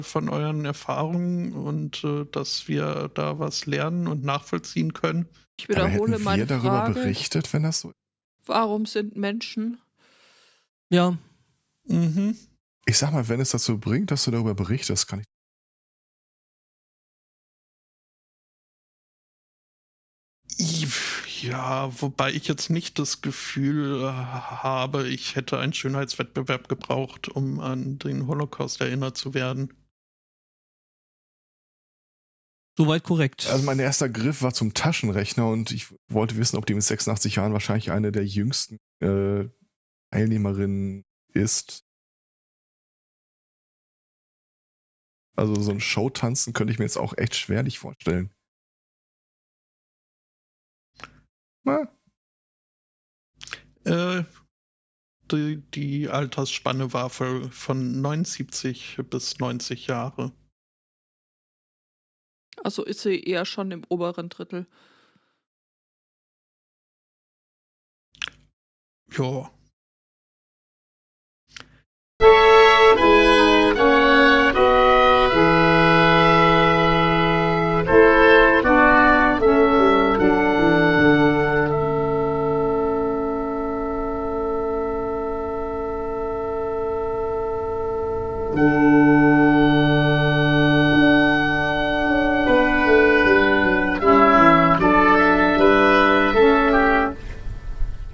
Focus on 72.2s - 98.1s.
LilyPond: <<
  \new Staff \with { instrumentName = "oboe" } { \time 4/4 \tempo 4 = 77 e''4 gis''4 fis''4 dis''4 | e''2.~ e''16 c''8.~ | c''16 d''4 e''4 fis''4.~ fis''16~ | fis''16 e''2.~ e''8.~ |
e''1~ | e''4 fis''2.~ | fis''1 | e''4 d''8 e''2~ e''8 | }
  \new Staff \with { instrumentName = "oboe" } { \time 4/4 cis''4 b'4 cis''4 b'4~ | b'2.~ b'16 a'8.~ | a'16 fis'4 a'2~ a'8.~ | a'1~ |
a'1~ | a'1~ | a'2 b'2 | e'4 a'4 b'4 a'8 g'8 | }
  \new Staff \with { instrumentName = "saxophone" } { \time 4/4 a'4 e'8 dis'8 cis'4 fis'4 | gis'2.~ gis'16 e'8.~ | e'16 d'4 cis'4 d'4.~ d'16~ | d'16 cis'2.~ cis'8.~ |
cis'1~ | cis'4 d'2.~ | d'1 | cis'4 d'2 cis'4 | }
  \new Staff \with { instrumentName = "tuba" } { \time 4/4 a4 gis4 ais4 b4 | e2.~ e16 a8.~ | a16 b4 a8 g8 fis8 e8 d8.~ | d16 a2.~ a8.~ |
a1~ | a4 d2. | d'4. cis'8 b8 a8 g8 fis8 | g8 e8 fis4 g4 a4 | }
>>